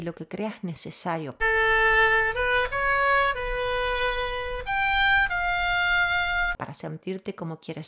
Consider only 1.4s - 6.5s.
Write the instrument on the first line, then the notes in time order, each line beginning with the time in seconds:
oboe
1.40 A4
2.34 B4
2.71 C#5
3.34 B4
4.66 G5
5.29 F5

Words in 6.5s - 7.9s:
para sentirte como quieres